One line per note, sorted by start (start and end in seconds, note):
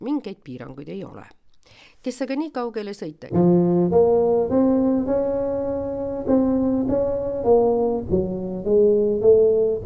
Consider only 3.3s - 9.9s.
3.32 3.91 F3
3.91 4.50 A#3
4.50 5.06 C4
5.06 6.25 C#4
6.27 6.86 C4
6.88 7.44 C#4
7.44 8.03 A#3
8.10 8.64 F#3
8.64 9.21 G#3
9.21 9.80 A3